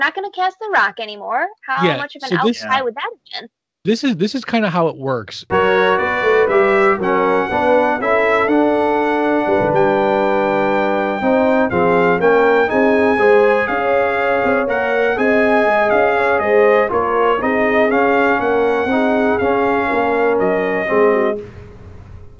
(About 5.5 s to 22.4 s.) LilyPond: <<
  \new Staff \with { instrumentName = "trumpet" } { \time 4/4 \tempo 4 = 121 cis''4 d''4 e''4 fis''4~ | fis''4 e''4 fis''2~ | fis''8 g''2.~ g''8~ | g''8 f''4 g''4 gis''4.~ |
gis''8 f''2 fis''4 gis''8~ | gis''4 f''4 dis''4 cis''4 | dis''4 f''4 fis''2 | f''2 dis''2 | }
  \new Staff \with { instrumentName = "horn" } { \time 4/4 ais'4 b'2 ais'4 | b'4 a'2. | b'2.~ b'8 c''8~ | c''8 gis'4 ais'4 gis'4 c''8~ |
c''8 cis''2. dis''8~ | dis''4. cis''8 c''4 ais'4 | gis'2 ais'4 gis'4~ | gis'4 ais'2 gis'8 fis'8 | }
  \new Staff \with { instrumentName = "trombone" } { \time 4/4 fis'2 g'4 cis'4 | d'4 e'4 d'2~ | d'2.~ d'8 dis'8~ | dis'8 c'4 cis'4 dis'4 gis'8~ |
gis'2~ gis'8 ais'4 gis'8~ | gis'2. f'4 | dis'4 cis'2 dis'4 | cis'2. c'4 | }
  \new Staff \with { instrumentName = "tuba" } { \time 4/4 fis4 b8 a8 g4 fis4 | b4 cis'4 d'2 | g16 d16 g2. c'8~ | c'8 f4 ais4 c'4 gis8~ |
gis8 cis'4. c'8 ais4 c'8~ | c'8 gis8 cis'4 gis4 ais4 | c'4 cis'4 ais4 c'4 | cis'4 ais4 fis4 gis4 | }
>>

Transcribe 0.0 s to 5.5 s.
not going to cast The Rock anymore. How Yeah, much of an so this- outcry would that have been? this is this is kind of how it works